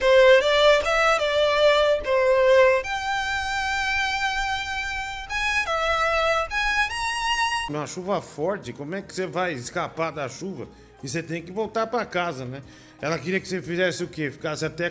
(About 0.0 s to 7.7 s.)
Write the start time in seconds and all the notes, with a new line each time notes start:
0.00 C5
0.40 D5
0.84 E5
1.18 D5
2.05 C5
2.83 G5
5.29 G#5
5.66 E5
6.50 G#5
6.89 A#5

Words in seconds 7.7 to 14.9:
uma chuva forte. Como é que você vai escapar da chuva? E você tem que voltar pra casa, né? Ela queria que você fizesse o quê? Ficasse até